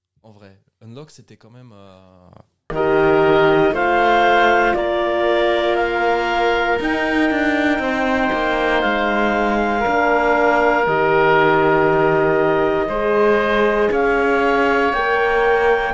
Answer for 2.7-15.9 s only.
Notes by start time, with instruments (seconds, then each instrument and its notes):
2.70 cello D#3, horn G4, oboe A#4, clarinet D#5
3.71 cello A3, horn F4, oboe C5, clarinet F5
4.74 cello A#3, oboe A#4, clarinet D5
5.76 clarinet F5
6.80 cello D#4, horn D#4, clarinet G5
7.30 cello D4
7.78 cello C4, oboe C5
8.32 cello A#3
8.81 cello G#3, clarinet F5
9.80 horn D4, oboe A#4
9.86 cello A#3
10.86 cello D#3, horn G4, clarinet D#5
12.87 cello G#3, horn G#4, oboe C5
13.91 cello C#4, oboe C#5, clarinet F5
14.93 cello A#3, horn A#4, clarinet G5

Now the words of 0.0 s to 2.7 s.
En vrai. Unlock, c'était quand même. euh,